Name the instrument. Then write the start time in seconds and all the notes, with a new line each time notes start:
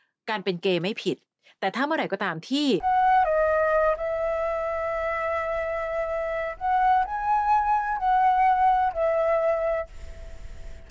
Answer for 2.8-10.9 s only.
flute
2.80 F#5
3.24 D#5
3.97 E5
6.57 F#5
7.05 G#5
7.98 F#5
8.93 E5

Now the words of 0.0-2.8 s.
การเป็นเกย์ไม่ผิดแต่ถ้าเมื่อไหร่ก็ตามที่